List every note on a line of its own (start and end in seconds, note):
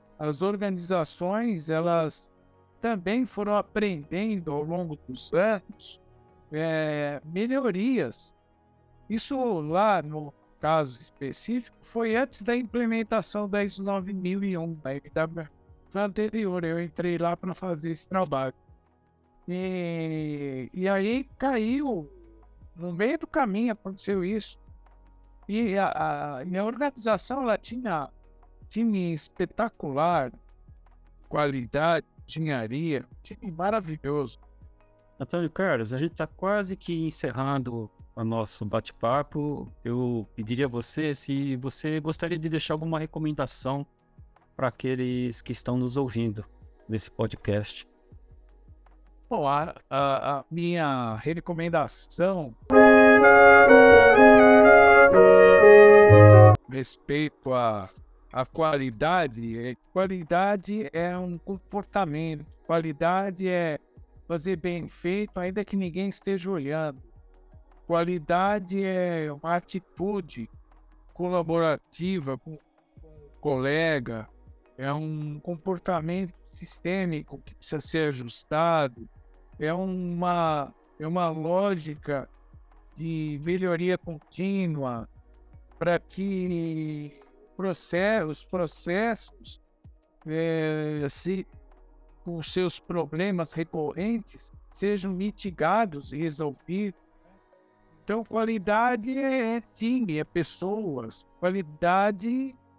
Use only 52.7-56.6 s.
52.70 53.18 C4
52.70 53.68 G#4
52.70 53.19 D#5
52.70 53.21 G#5
53.18 53.66 C#4
53.18 54.17 C#5
53.18 53.68 F5
53.67 53.91 C4
53.67 54.12 A#4
53.67 54.15 F#5
53.92 54.16 A#3
54.12 54.63 C4
54.12 55.08 G#4
54.12 54.86 D#5
54.12 54.39 G#5
54.39 54.63 F#5
54.63 55.11 C#4
54.63 55.12 F5
54.86 56.06 C#5
55.11 55.59 F#3
55.11 55.60 A#4
55.11 56.55 D#5
55.59 56.07 G#3
55.59 56.32 G#4
56.07 56.55 G#2
56.07 56.55 C5
56.32 56.55 F#4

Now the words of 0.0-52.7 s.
as organizações, elas também foram aprendendo ao longo dos anos é, melhorias. Isso lá no caso específico foi antes da implementação da ISO 9001, da MW anterior. Eu entrei lá para fazer esse trabalho. E, e aí caiu, no meio do caminho aconteceu isso. E a, a minha organização ela tinha time espetacular, qualidade, engenharia, time maravilhoso. Antônio Carlos, a gente está quase que encerrando o nosso bate-papo. Eu pediria a você se você gostaria de deixar alguma recomendação para aqueles que estão nos ouvindo nesse podcast. Bom, a, a, a minha recomendação